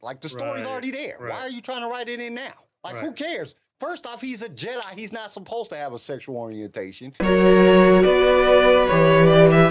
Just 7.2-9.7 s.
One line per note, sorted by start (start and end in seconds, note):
7.20 8.03 F#3
7.20 8.90 F#4
7.20 8.04 A#4
7.20 8.03 C#5
8.03 8.88 B3
8.03 9.70 B4
8.03 8.86 D5
8.87 9.71 E3
8.87 9.71 G4
8.87 9.26 C#5
9.26 9.47 D5
9.51 9.71 E5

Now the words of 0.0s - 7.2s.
Like the story's Right, already there. Why are you trying to write it in now? Like who cares? First off, he's a Jedi. He's not supposed to have a sexual orientation.